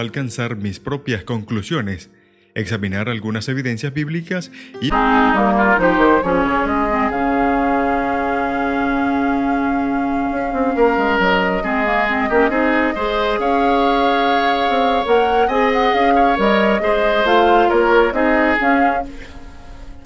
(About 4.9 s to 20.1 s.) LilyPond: <<
  \new Staff \with { instrumentName = "flute" } { \time 4/4 \tempo 4 = 136 gis'4 ais'4 c''4 cis''4 | dis''4 f''2.~ | f''1~ | f''2~ f''16 dis''4.~ dis''16~ |
dis''2.~ dis''16 f''8.~ | f''2. fis''4 | gis''8 fis''8 f''4 dis''2 | f''4 cis''4 dis''4 f''4 | }
  \new Staff \with { instrumentName = "oboe" } { \time 4/4 dis'4. f'8 g'4 gis'4~ | gis'1~ | gis'1~ | gis'4~ gis'16 ais'2 gis'8.~ |
gis'8. g'8 gis'4 c''4 cis''8.~ | cis''1 | dis''4. cis''4. c''4~ | c''4 ais'4 gis'2 | }
  \new Staff \with { instrumentName = "clarinet" } { \time 4/4 c'4 ais4 dis'4 cis'4~ | cis'8 c'8 cis'2.~ | cis'1~ | cis'2.~ cis'16 c'8 ais16~ |
ais16 c'8 cis'8 dis'4 gis'4.~ gis'16~ | gis'2. ais'4 | gis'2 ais'4 gis'4 | f'2 dis'4 cis'4 | }
  \new Staff \with { instrumentName = "bassoon" } { \time 4/4 gis4 g4 f8 dis8 f8 cis8 | gis4 cis2.~ | cis1~ | cis16 cis'8 c'8 ais8 gis8 fis4 gis8.~ |
gis8. ais8 c'4 gis4 cis'8.~ | cis'2~ cis'16 c'8. ais4 | c'4 cis'4 g4 gis4 | a4 ais4 c'4 cis'4 | }
>>